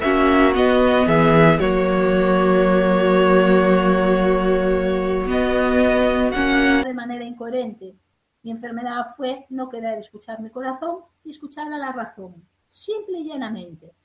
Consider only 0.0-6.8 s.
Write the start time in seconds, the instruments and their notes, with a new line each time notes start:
0.00 cello A#3, viola C#4, violin F#4 E5
0.54 viola B3, cello B3, violin D#5
1.06 cello E3, violin G#4 E5
1.59 cello F#3, viola A#3, violin F#4 C#5
5.26 viola B3, cello B3, violin D#5
6.31 cello A#3, viola C#4, violin F#5